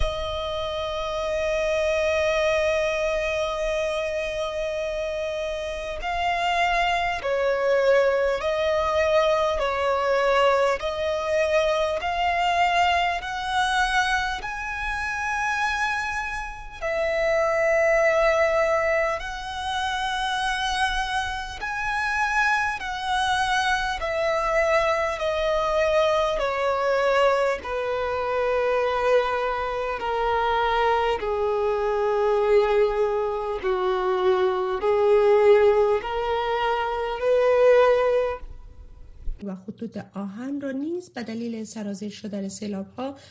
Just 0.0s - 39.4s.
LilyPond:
\new Staff \with { instrumentName = "violin" } { \time 4/4 \tempo 4 = 50 dis''1~ | dis''4 f''4 cis''4 dis''4 | cis''4 dis''4 f''4 fis''4 | gis''2 e''2 |
fis''2 gis''4 fis''4 | e''4 dis''4 cis''4 b'4~ | b'4 ais'4 gis'2 | fis'4 gis'4 ais'4 b'4 | }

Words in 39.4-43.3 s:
و خطوط آهن را نیز به دلیل سرازیر شدن سیلاب ها